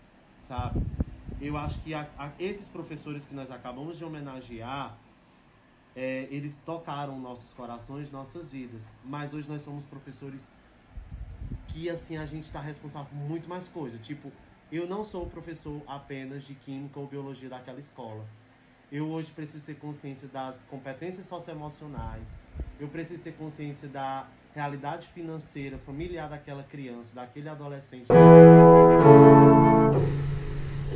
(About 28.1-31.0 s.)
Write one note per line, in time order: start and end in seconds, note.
28.10 29.02 E3
28.10 29.03 B3
28.10 29.95 E4
28.10 29.01 G#4
29.01 29.94 C#3
29.01 29.95 A3
29.01 29.93 A4